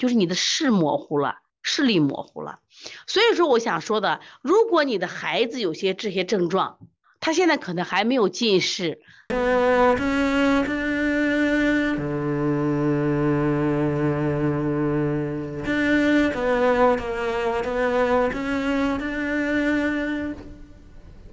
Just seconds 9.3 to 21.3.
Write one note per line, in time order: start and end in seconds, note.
9.30 9.97 B3
9.98 10.64 C#4
10.66 11.97 D4
11.97 15.64 D3
15.65 16.32 D4
16.34 16.98 B3
16.98 17.64 A#3
17.64 18.30 B3
18.33 18.99 C#4
18.99 20.33 D4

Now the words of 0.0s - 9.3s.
就是你的视模糊了，视力模糊了。所以说，我想说的，如果你的孩子有些这些症状，他现在可能还没有近视，